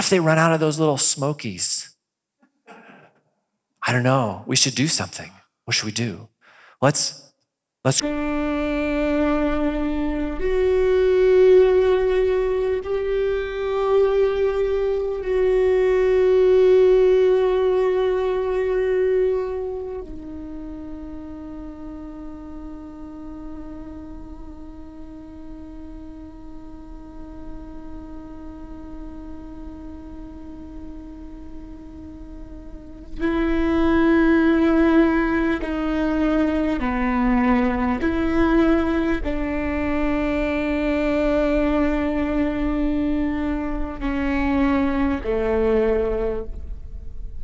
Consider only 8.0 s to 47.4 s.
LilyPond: \new Staff \with { instrumentName = "viola" } { \time 4/4 \tempo 4 = 50 d'2 fis'2 | g'2 fis'2~ | fis'2 dis'2~ | dis'1~ |
dis'1~ | dis'4 e'2 dis'4 | b4 e'4 d'2~ | d'2 cis'4 a4 | }